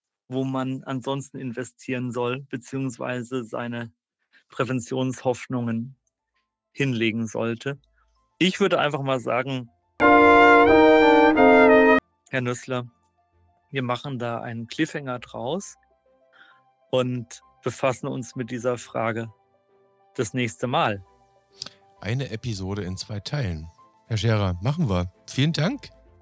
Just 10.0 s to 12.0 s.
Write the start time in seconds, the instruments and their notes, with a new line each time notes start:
10.00 tuba D4, trombone F4, horn A#4, trumpet F5
10.66 trombone D#4, tuba D#4, trumpet G5
11.00 trombone D4
11.34 tuba C4, trombone D#4, horn A4, trumpet F5
11.68 trumpet D#5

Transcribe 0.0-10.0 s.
wo man ansonsten investieren soll, beziehungsweise seine Präventionshoffnungen hinlegen sollte. Ich würde einfach mal sagen,